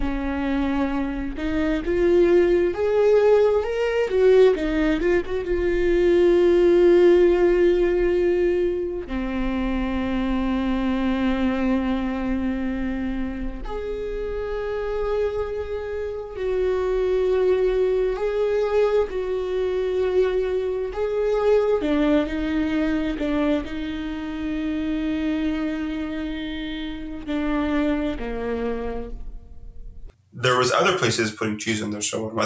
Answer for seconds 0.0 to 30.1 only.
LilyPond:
\new Staff \with { instrumentName = "viola" } { \time 4/4 \tempo 4 = 66 cis'4. dis'8 f'4 gis'4 | ais'8 fis'8 dis'8 f'16 fis'16 f'2~ | f'2 c'2~ | c'2. gis'4~ |
gis'2 fis'2 | gis'4 fis'2 gis'4 | d'8 dis'4 d'8 dis'2~ | dis'2 d'4 ais4 | }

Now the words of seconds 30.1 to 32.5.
There was other places putting cheese in their shawarma.